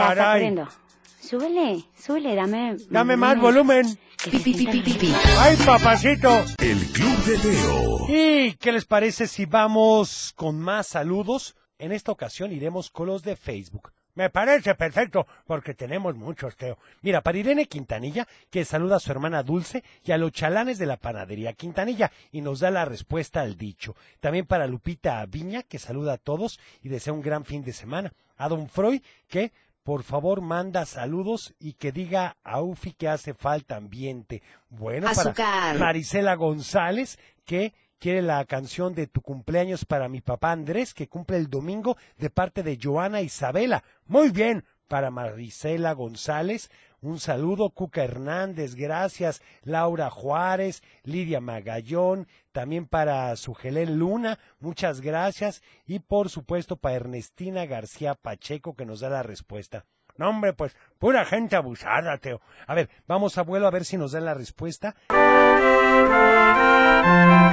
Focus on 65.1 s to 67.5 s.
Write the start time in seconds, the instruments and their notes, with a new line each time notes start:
65.10 cello B3, trombone D4, trumpet G4 D5
65.57 cello C4, trombone C4, trumpet E5
66.07 cello A3, trumpet A4 F5
66.34 trombone F4
66.55 cello C4, trumpet A#4 G5
66.82 trombone E4
67.02 cello F3, trombone F4, trumpet C5 A5
67.28 trombone E4, trumpet G5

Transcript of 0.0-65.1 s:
caray! Súbele, súbele, dame... Dame más volumen. ¡Ay, papacito! El Club de Teo. ¿Y qué les parece si vamos con más saludos? En esta ocasión iremos con los de Facebook. Me parece perfecto, porque tenemos muchos, Teo. Mira, para Irene Quintanilla, que saluda a su hermana Dulce, y a los chalanes de la panadería Quintanilla, y nos da la respuesta al dicho. También para Lupita Viña, que saluda a todos y desea un gran fin de semana. A Don Freud, que por favor manda saludos y que diga a Ufi que hace falta ambiente. Bueno, para. Marisela González, que quiere la canción de tu cumpleaños para mi papá Andrés, que cumple el domingo de parte de Joana Isabela. Muy bien, para Marisela González, un saludo, Cuca Hernández, gracias, Laura Juárez, Lidia Magallón, también para Sugelén Luna, muchas gracias, y por supuesto para Ernestina García Pacheco, que nos da la respuesta. No, hombre, pues, pura gente abusada, Teo. A ver, vamos, abuelo, a ver si nos da la respuesta